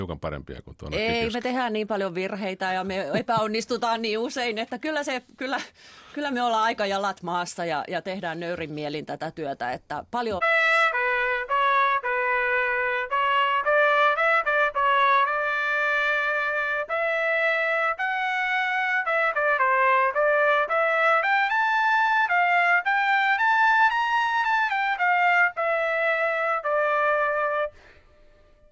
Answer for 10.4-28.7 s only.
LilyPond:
\new Staff \with { instrumentName = "trumpet" } { \time 4/4 \tempo 4 = 111 e''4 b'4 cis''4 b'4~ | b'4 cis''4 d''4 e''8 d''8 | cis''4 d''2. | e''2 fis''2 |
e''8 d''8 c''4 d''4 e''4 | g''8 a''4. f''4 g''4 | a''4 ais''4 a''8 g''8 f''4 | e''2 d''2 | }